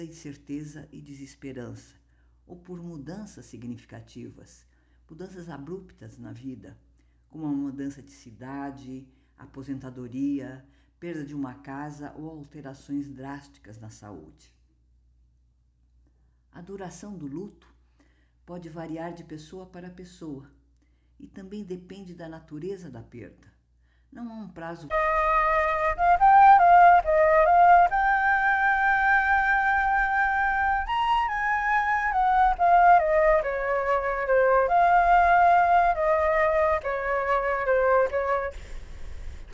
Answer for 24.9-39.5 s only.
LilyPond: \new Staff \with { instrumentName = "flute" } { \time 4/4 \tempo 4 = 141 dis''2~ dis''8 f''8 g''4 | f''4 dis''4 f''4 g''4~ | g''1~ | g''2 ais''4 gis''4~ |
gis''4 fis''4 f''4 dis''4 | cis''2 c''4 f''4~ | f''2 dis''2 | cis''2 c''4 cis''4 | }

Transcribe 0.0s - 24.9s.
incerteza e desesperança, ou por mudanças significativas, mudanças abruptas na vida, como uma mudança de cidade, aposentadoria, perda de uma casa ou alterações drásticas na saúde. A duração do luto pode variar de pessoa para pessoa e também depende da natureza da perda. Não há um prazo